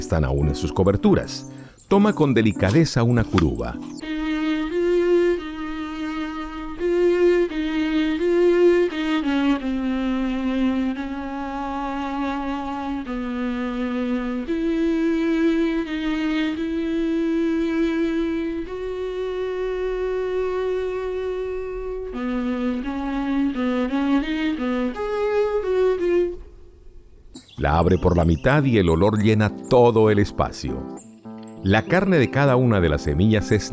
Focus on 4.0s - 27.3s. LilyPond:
\new Staff \with { instrumentName = "viola" } { \time 4/4 \tempo 4 = 86 dis'4 f'4 dis'2 | f'4 dis'4 f'4 dis'8 cis'8 | c'2 cis'2~ | cis'4 b2 e'4~ |
e'4 dis'4 e'2~ | e'4 fis'2.~ | fis'2 b4 cis'4 | b8 cis'8 dis'8 b8 gis'4 fis'8 f'8 | }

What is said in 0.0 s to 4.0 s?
están aún en sus coberturas. Toma con delicadeza una curuba.